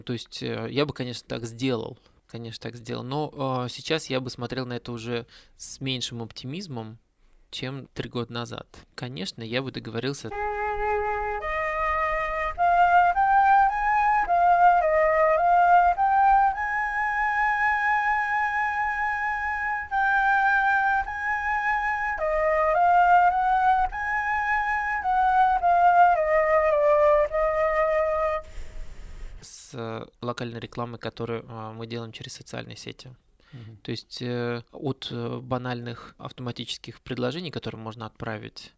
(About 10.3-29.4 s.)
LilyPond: \new Staff \with { instrumentName = "flute" } { \time 4/4 \tempo 4 = 106 gis'2 dis''2 | f''4 g''4 gis''4 f''4 | dis''4 f''4 g''4 gis''4~ | gis''1~ |
gis''4 g''2 gis''4~ | gis''4 dis''4 f''4 fis''4 | gis''2 fis''4 f''4 | dis''4 d''4 dis''2 | }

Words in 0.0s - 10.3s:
то есть э, я бы, конечно, так сделал, конечно, так сделал, но э, сейчас я бы смотрел на это уже с меньшим оптимизмом, чем три года назад. Конечно, я бы договорился